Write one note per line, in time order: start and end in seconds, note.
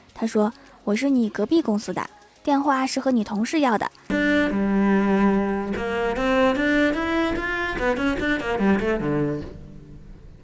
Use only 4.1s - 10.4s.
4.10 4.50 D4
4.50 5.73 G3
5.76 6.16 A#3
6.16 6.56 C4
6.56 6.93 D4
6.93 7.34 E4
7.35 7.76 F4
7.78 7.96 B3
7.96 8.17 C#4
8.19 8.40 D4
8.40 8.59 A#3
8.59 8.79 G3
8.80 9.00 A3
9.00 9.41 D3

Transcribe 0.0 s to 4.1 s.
他说我是你隔壁公司的，电话是和你同事要的，